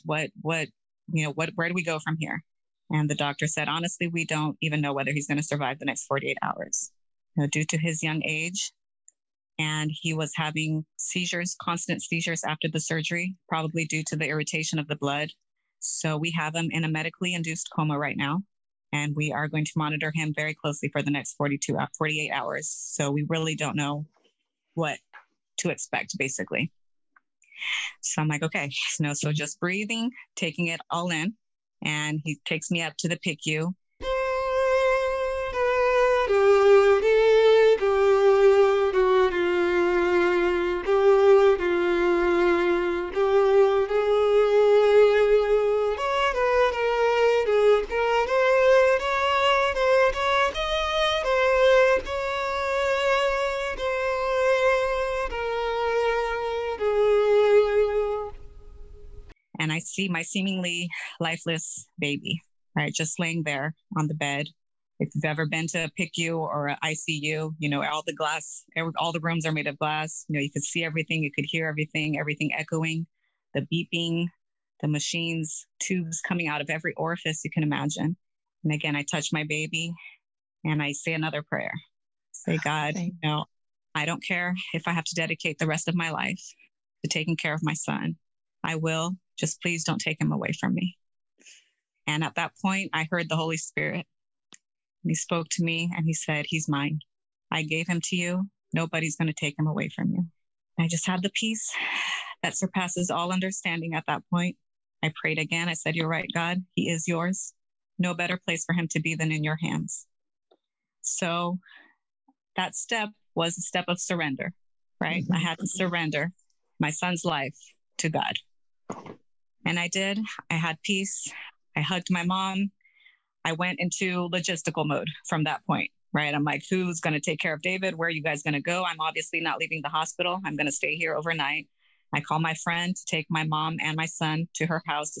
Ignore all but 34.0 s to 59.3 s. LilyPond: \new Staff \with { instrumentName = "violin" } { \time 4/4 \tempo 4 = 79 c''2 b'4 g'4 | a'4 g'4. fis'8 f'4~ | f'4 g'4 f'2 | g'4 gis'2~ gis'8. cis''16~ |
cis''16 b'8 ais'4 gis'8 ais'8 c''4 cis''16~ | cis''8. c''8 cis''8 dis''4 c''4 cis''16~ | cis''2 c''2 | ais'2 gis'2 | }